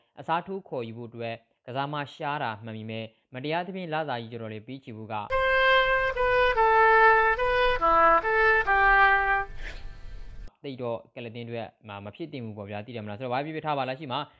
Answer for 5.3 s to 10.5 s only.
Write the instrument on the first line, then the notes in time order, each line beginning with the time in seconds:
oboe
5.30 C5
6.15 B4
6.55 A4
7.37 B4
7.79 E4
8.23 A4
8.65 G4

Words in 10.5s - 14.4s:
တိတ်တော့ကလတင်တွေမှာမဖြစ်တင်ဘူးပေါ့ဗျာသိတယ်မလားဆိုတော့ဘာဖြစ်ဖြစ်ထားပါလားရှိမှာ